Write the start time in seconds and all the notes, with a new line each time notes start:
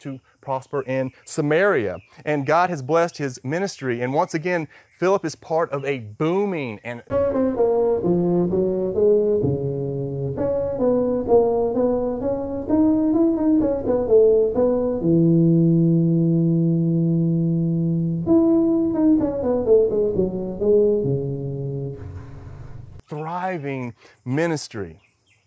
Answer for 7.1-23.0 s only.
7.10 C#4
7.33 C4
7.56 A#3
8.03 F3
8.50 F#3
8.94 G#3
9.42 C#3
10.37 C#4
10.78 B3
11.27 A#3
11.74 B3
12.20 C#4
12.69 D#4
13.13 E4
13.36 D#4
13.61 C#4
13.86 B3
14.07 A3
14.55 B3
15.00 E3
18.26 E4
18.94 D#4
19.20 C#4
19.42 B3
19.65 A3
19.90 G#3
20.15 F#3
20.59 G#3
21.03 C#3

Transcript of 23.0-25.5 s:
thriving ministry.